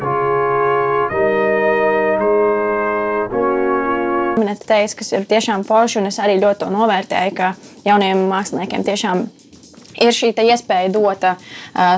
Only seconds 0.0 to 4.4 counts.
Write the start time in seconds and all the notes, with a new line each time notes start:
0.00 C#3 F4 G#4 C#5
1.09 G3 D#4 A#4 D#5
2.17 G#3 G#4 C5
3.28 A#3 C#4 F#4 C#5
3.83 F4